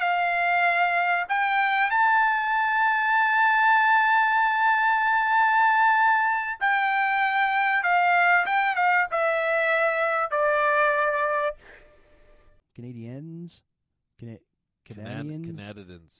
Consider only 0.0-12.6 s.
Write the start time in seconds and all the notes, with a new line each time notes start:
0.00 F5
1.28 G5
1.90 A5
6.60 G5
7.83 F5
8.45 G5
8.75 F5
9.11 E5
10.30 D5